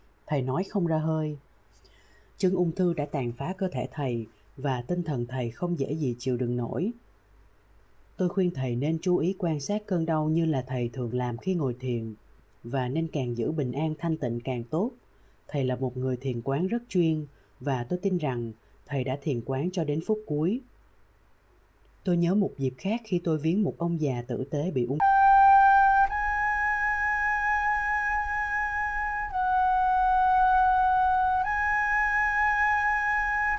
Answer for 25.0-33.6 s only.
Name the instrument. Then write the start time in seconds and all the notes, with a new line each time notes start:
flute
25.00 G5
26.09 G#5
29.30 F#5
31.43 G#5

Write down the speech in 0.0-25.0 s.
Thầy nói không ra hơi. Chứng ung thư đã tàn phá cơ thể thầy và tinh thần thầy không dễ gì chịu đựng nổi tôi khuyên thầy nên chú ý quan sát cơn đau như là thầy thường làm khi ngồi thiền, và nên càng giữ bình an thanh tịnh càng tốt. Thầy là một người thiền quán rất chuyên, và tôi tin rằng thầy đã thiền quán cho đến phút cuối. Tôi nhớ một dịp khác khi tôi viếng một ông già tử tế bị ung